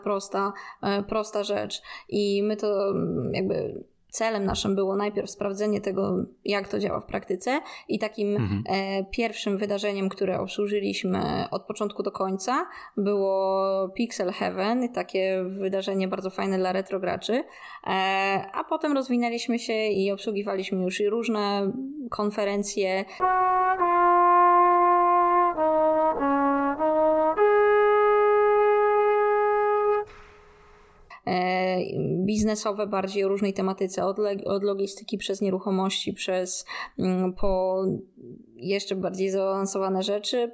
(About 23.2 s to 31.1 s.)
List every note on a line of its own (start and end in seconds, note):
23.20 23.78 F#4
23.78 25.55 F4
25.55 26.15 D#4
26.18 26.77 C#4
26.77 27.36 D#4
27.36 30.06 G#4